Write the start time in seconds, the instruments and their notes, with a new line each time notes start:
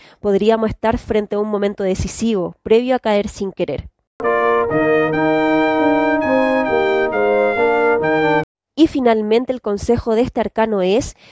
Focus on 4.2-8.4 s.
4.20 tuba A#3, trombone F4, horn A#4, trumpet D5
4.69 tuba D#3, trombone A#3, trumpet D#5
5.11 trombone D#4, tuba D#4, trumpet G5
5.78 tuba D4
6.20 tuba C4, horn C5, trumpet G#5
6.64 tuba A#3, horn G4, trumpet G5
7.11 tuba G#3, horn C5, trumpet F5
7.55 tuba A#3, trombone D4, horn A#4
7.99 tuba D#3, trombone D#4, trumpet G5
8.21 trombone D4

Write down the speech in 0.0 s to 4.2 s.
Podríamos estar frente a un momento decisivo, previo a caer sin querer.